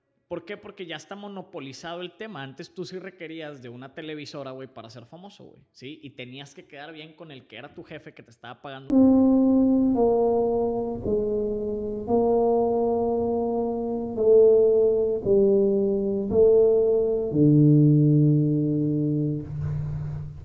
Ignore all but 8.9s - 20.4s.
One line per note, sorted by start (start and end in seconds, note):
8.90 9.94 C4
9.94 11.00 A#3
11.05 12.07 G#3
12.07 14.16 A#3
14.16 15.21 A3
15.24 16.29 G3
16.30 17.31 A3
17.31 19.42 D3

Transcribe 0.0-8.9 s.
¿Por qué? Porque ya está monopolizado el tema. Antes tú sí requerías de una televisora, güey, para ser famoso, güey. ¿Sí? Y tenías que quedar bien con el que era tu jefe que te estaba pagando